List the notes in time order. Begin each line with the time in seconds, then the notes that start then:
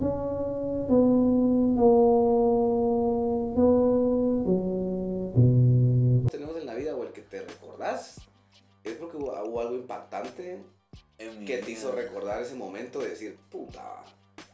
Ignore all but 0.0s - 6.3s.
0.00 C#4
0.88 B3
1.76 A#3
3.55 B3
4.45 F#3
5.36 B2